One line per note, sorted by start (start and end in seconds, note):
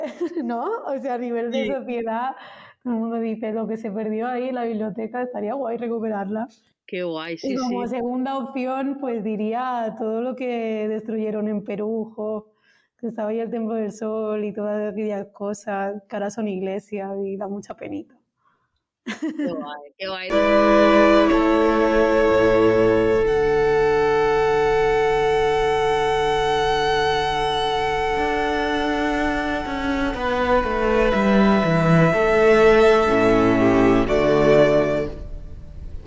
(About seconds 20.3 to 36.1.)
20.30 21.29 G#3
20.30 23.26 E4
20.30 21.29 B4
20.30 21.27 D5
21.27 22.30 A3
21.27 30.15 A4
21.27 23.24 C#5
22.30 23.25 A2
23.25 28.17 D3
23.25 33.08 D4
23.25 31.10 F#5
28.17 29.64 D4
29.65 30.14 C#4
30.14 30.63 B3
30.14 32.12 B4
30.63 31.12 A3
31.10 31.63 G3
31.10 34.05 E5
31.63 32.13 E3
32.12 33.08 A3
32.12 33.58 A4
33.08 34.07 A2
33.08 34.06 C#4
33.58 34.06 G4
34.06 35.06 D3
34.06 35.06 A3
34.06 35.04 F#4
34.06 35.06 D5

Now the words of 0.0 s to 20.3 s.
¿no? O sea, a nivel de sociedad, todo el mundo dice lo que se perdió ahí en la biblioteca, estaría guay recuperarla. Qué guay, sí. Y como segunda opción, pues diría todo lo que destruyeron en Perú, que estaba ahí el Templo del Sol y todas aquellas cosas, que ahora son iglesias y da mucha penita. Qué guay, qué guay.